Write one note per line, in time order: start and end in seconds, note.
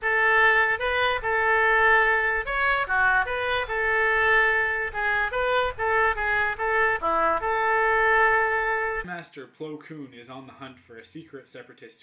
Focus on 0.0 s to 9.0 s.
0.02 0.79 A4
0.79 1.20 B4
1.22 2.45 A4
2.45 2.87 C#5
2.87 3.25 F#4
3.25 3.66 B4
3.68 4.91 A4
4.93 5.31 G#4
5.31 5.72 B4
5.78 6.15 A4
6.15 6.56 G#4
6.58 6.99 A4
7.01 7.40 E4
7.40 9.04 A4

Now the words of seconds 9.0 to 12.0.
Master Plo Koon is on the hunt for a secret separatist